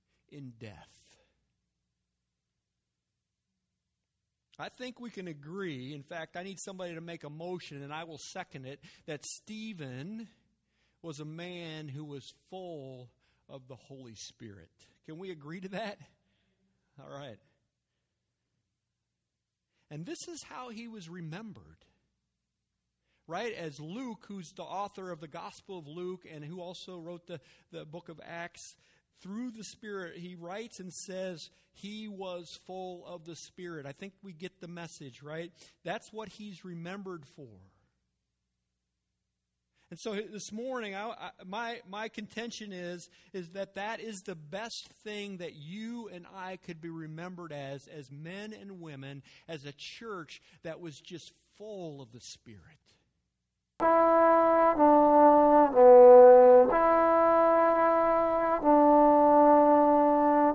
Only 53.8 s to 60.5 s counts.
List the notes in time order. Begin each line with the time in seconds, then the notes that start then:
53.80 E4
54.76 D4
55.71 B3
56.70 E4
58.61 D4